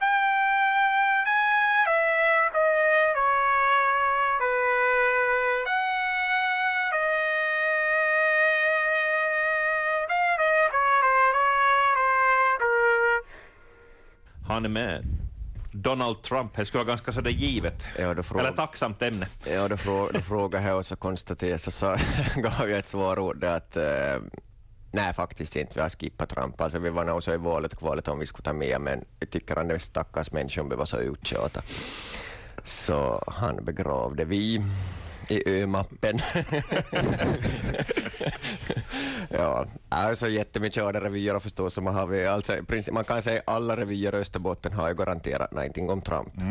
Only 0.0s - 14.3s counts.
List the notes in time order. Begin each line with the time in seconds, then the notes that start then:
0.00 G5
1.25 G#5
1.86 E5
2.53 D#5
3.14 C#5
4.40 B4
5.65 F#5
6.92 D#5
10.09 F5
10.37 D#5
10.71 C#5
11.02 C5
11.33 C#5
11.95 C5
12.60 A#4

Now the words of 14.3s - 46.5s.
han är med Donald Trump. Det skulle vara ganska sådär givet. Ja, då frå- Eller tacksamt ämne. Ja, då, frå, då frågade jag och så konstaterade så, så gav jag ett svar det att eh, nej, faktiskt inte. Vi har skippat Trump. Alltså, vi var nog så i valet och kvalet om vi skulle ta med, men vi tycker han är stackars människa om vi var så uttjatade. Så han begravde vi i ö-mappen. ja, alltså jättemycket av revyer förstås. Man, har vi, alltså, man kan säga alla revyer i Österbotten har ju garanterat någonting om Trump.